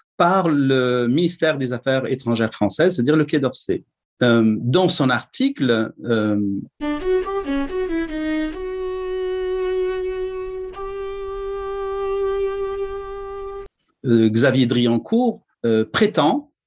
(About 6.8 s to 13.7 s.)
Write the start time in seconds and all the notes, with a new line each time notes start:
6.80 D4
7.00 F#4
7.24 G4
7.44 C#4
7.68 F#4
7.88 E4
8.08 D#4
8.53 F#4
10.74 G4